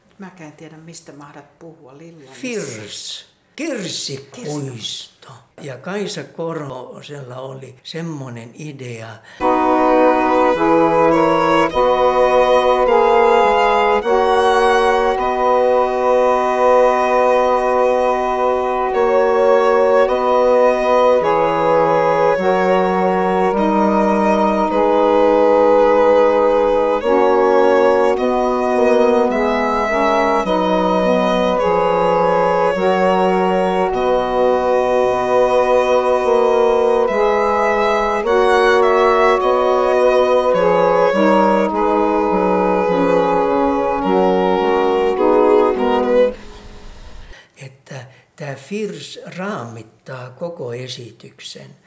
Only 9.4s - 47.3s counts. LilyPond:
<<
  \new Staff \with { instrumentName = "violin" } { \time 4/4 \tempo 4 = 52 b'4. cis''8 dis''4 f''4 | fis''4 dis''2.~ | dis''16 cis''4 dis''4 cis''4.~ cis''16~ | cis''16 dis''4 b'2 cis''8.~ |
cis''16 dis''4 e''4 dis''4 cis''8.~ | cis''4~ cis''16 dis''2~ dis''8. | e''4 fis''8 e''8 dis''4 cis''4 | b'2 ais'4 gis'8 ais'16 b'16 | }
  \new Staff \with { instrumentName = "saxophone" } { \time 4/4 fis'4 gis'8 ais'8 b'2 | cis''4 b'2.~ | b'16 cis''4 b'2 ais'8.~ | ais'4~ ais'16 gis'2 fis'8.~ |
fis'4~ fis'16 gis'8 ais'8 b'4.~ b'16~ | b'16 ais'4 b'2~ b'8.~ | b'4 cis''4. b'4 ais'8 | gis'2 fis'2 | }
  \new Staff \with { instrumentName = "saxophone" } { \time 4/4 dis'4 e'4 fis'4 gis'4 | fis'1~ | fis'2~ fis'16 gis'4 fis'8.~ | fis'16 dis'2. cis'8.~ |
cis'16 b4. cis'8 dis'8 b8 gis'8.~ | gis'16 fis'2.~ fis'8. | gis'4 fis'2 gis'8 dis'8~ | dis'4 cis'2 dis'8 b8 | }
  \new Staff \with { instrumentName = "bassoon" } { \time 4/4 b4 e4 b4 ais8 gis8 | ais4 b2.~ | b16 ais4 b4 e4 fis8.~ | fis16 g4 gis2 ais8.~ |
ais16 b8 ais8 gis4 fis4 f8.~ | f16 fis4 b,4 b4 ais8. | gis4 ais4 b4 f8 g8 | gis8 fis8 f8 cis8 fis8 gis8 b8 gis8 | }
>>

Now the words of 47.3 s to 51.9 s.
että tämä Firs raamittaa koko esityksen.